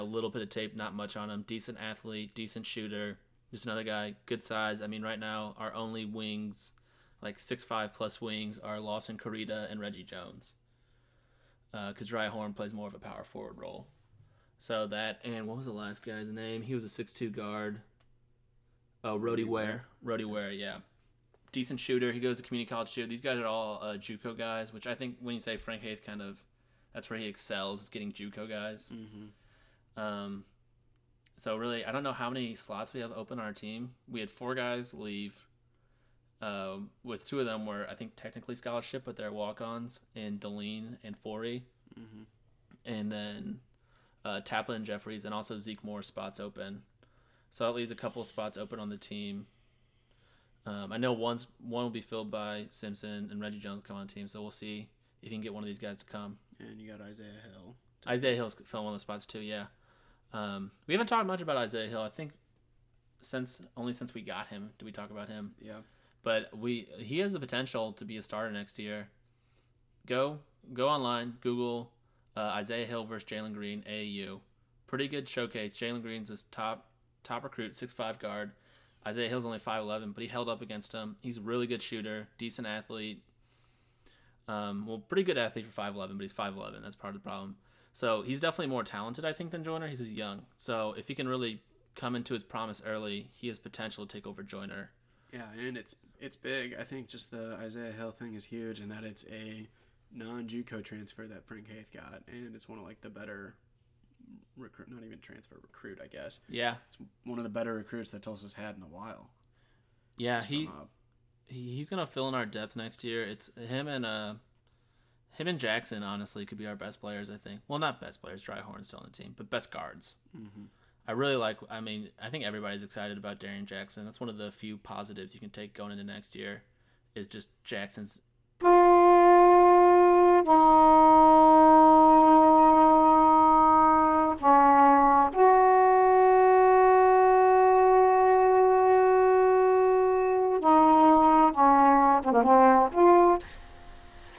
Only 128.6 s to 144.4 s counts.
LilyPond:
\new Staff \with { instrumentName = "saxophone" } { \time 4/4 \tempo 4 = 130 f'1 | dis'1~ | dis'1~ | dis'8 cis'2 fis'4.~ |
fis'1~ | fis'1~ | fis'2 dis'2 | cis'4. c'16 ais16 c'4 f'4 | }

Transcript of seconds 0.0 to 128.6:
a little bit of tape, not much on him. Decent athlete, decent shooter. Just another guy, good size. I mean, right now our only wings, like six-five plus wings, are Lawson Korita and Reggie Jones. Because Dry Horn plays more of a power forward role. So that and what was the last guy's name? He was a six-two guard. Oh, Rody Ware. Rody Ware, yeah decent shooter. He goes to community college too. These guys are all uh, JUCO guys, which I think when you say Frank Haith, kind of that's where he excels is getting JUCO guys. Um, so really, I don't know how many slots we have open on our team. We had four guys leave. Uh, with two of them were I think technically scholarship, but they're walk-ons in Deline and Forey, and then uh, Taplin and Jeffries, and also Zeke Moore spots open. So that leaves a couple spots open on the team. Um, I know one's one will be filled by Simpson and Reggie Jones come on the team, so we'll see if you can get one of these guys to come. And you got Isaiah Hill. Isaiah Hill's filling one of the spots too. Yeah, um, we haven't talked much about Isaiah Hill. I think since only since we got him did we talk about him. Yeah. But we he has the potential to be a starter next year. Go go online, Google uh, Isaiah Hill versus Jalen Green AAU. Pretty good showcase. Jalen Green's his top top recruit, six five guard. Isaiah Hill's only five eleven, but he held up against him. He's a really good shooter, decent athlete. Um, well, pretty good athlete for five eleven, but he's five eleven. That's part of the problem. So he's definitely more talented, I think, than Joiner. He's young. So if he can really come into his promise early, he has potential to take over Joiner. Yeah, and it's it's big. I think just the Isaiah Hill thing is huge, and that it's a non JUCO transfer that Frank Haith got, and it's one of like the better recruit, not even transfer, recruit, I guess. Yeah, It's one of the better recruits that Tulsa's had in a while. yeah. He he- he's gonna fill in our depth next year. It's him and uh him and Jackson honestly could be our best players. I think. Well, not best players. Dryhorn's still on the team, but best guards. Mm-hmm. I really like. I mean, I think everybody's excited about Darien Jackson. That's one of the few positives you can take going into next year. Is just Jackson's